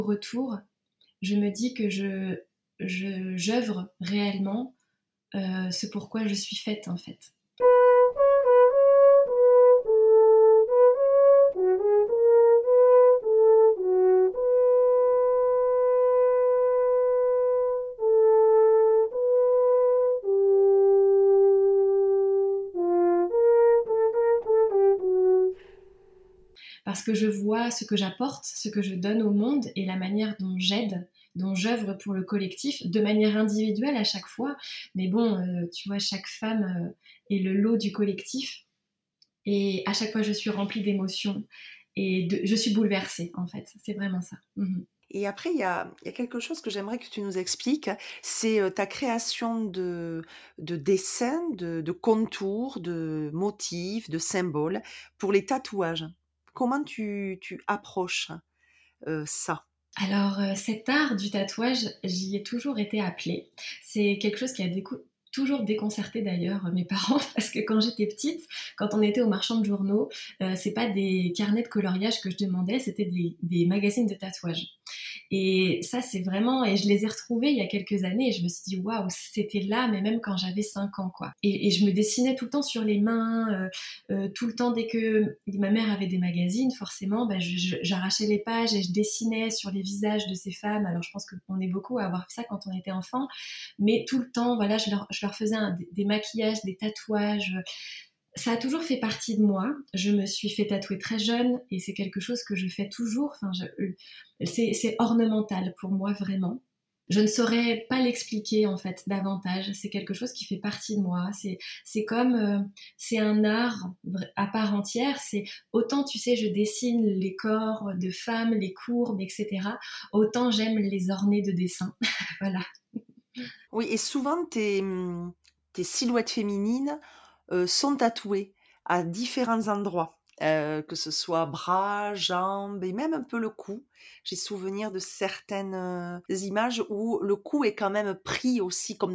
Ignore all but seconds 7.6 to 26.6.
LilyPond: \new Staff \with { instrumentName = "horn" } { \time 4/4 \tempo 4 = 107 b'4 cis''8 b'8 cis''4 b'4 | a'4. b'8 cis''4 fis'8 gis'8 | ais'4 b'4 a'4 fis'4 | b'1~ |
b'2~ b'8 a'4.~ | a'8 b'2 g'4.~ | g'2. f'4 | ais'4 a'8 ais'8 a'8 g'8 fis'4 | }